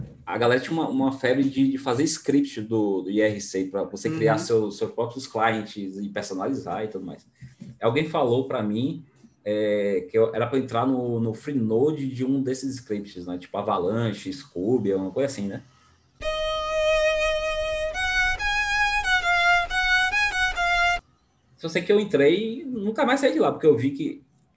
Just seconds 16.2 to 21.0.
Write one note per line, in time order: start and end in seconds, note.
16.22 17.93 D#5
17.93 18.37 F#5
18.39 19.03 G#5
19.03 19.22 F#5
19.22 19.65 F5
19.70 20.11 F#5
20.11 20.31 G#5
20.31 20.53 F#5
20.55 20.99 F5